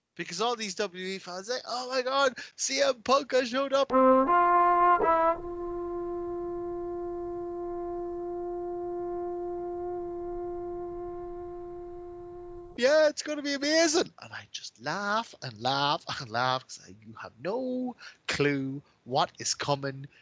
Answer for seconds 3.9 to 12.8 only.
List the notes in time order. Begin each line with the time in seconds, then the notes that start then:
3.90 C4
4.26 F4
5.02 E4
5.35 F4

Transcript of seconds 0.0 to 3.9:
because all these WWE fans say, "Oh my God, CM Punk has showed up!